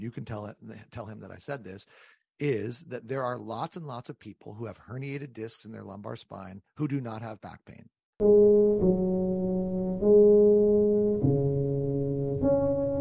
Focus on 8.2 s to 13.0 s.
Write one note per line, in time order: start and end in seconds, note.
8.20 8.80 G#3
8.81 10.01 F#3
10.01 11.21 G#3
11.23 12.41 C#3
12.41 13.01 C#4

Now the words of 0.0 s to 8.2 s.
you can tell tell him that I said this, is that there are lots and lots of people who have herniated discs in their lumbar spine who do not have back pain.